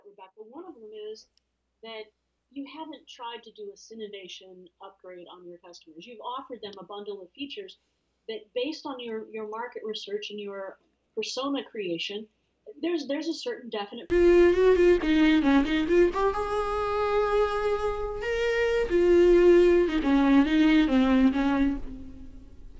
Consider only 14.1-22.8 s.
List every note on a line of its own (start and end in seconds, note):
14.10 14.53 F4
14.53 14.76 F#4
14.76 14.98 F4
15.02 15.42 D#4
15.42 15.64 C#4
15.64 15.87 D#4
15.88 16.10 F4
16.13 16.33 G4
16.33 18.22 G#4
18.22 18.88 A#4
18.89 19.88 F4
19.88 19.99 D#4
20.03 20.45 C#4
20.45 20.87 D#4
20.87 21.32 C4
21.32 21.76 C#4